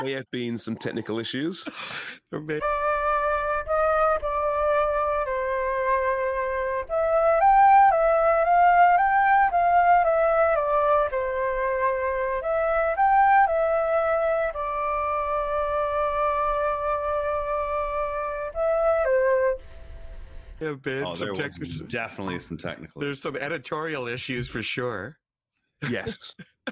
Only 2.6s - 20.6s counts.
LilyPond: \new Staff \with { instrumentName = "flute" } { \time 4/4 \tempo 4 = 113 d''2 dis''4 d''4~ | d''4 c''2. | e''4 g''4 e''4 f''4 | g''4 f''4 e''4 d''4 |
c''2~ c''8 e''4 g''8~ | g''8 e''2 d''4.~ | d''1~ | d''2 e''4 c''4 | }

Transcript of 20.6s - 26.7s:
have been Oh, some there was technical. definitely some technical. There's some editorial issues for sure. Yes.